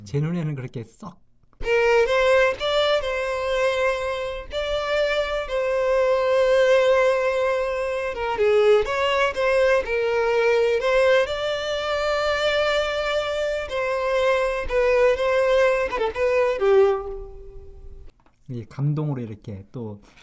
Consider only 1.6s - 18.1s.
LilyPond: \new Staff \with { instrumentName = "violin" } { \time 4/4 \tempo 4 = 124 ais'4 c''4 d''4 c''4~ | c''2 d''2 | c''1~ | c''4. ais'8 gis'4 cis''4 |
c''4 ais'2 c''4 | d''1~ | d''4 c''2 b'4 | c''4. b'16 a'16 b'4 g'4 | }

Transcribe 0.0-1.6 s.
제 눈에는 그렇게 썩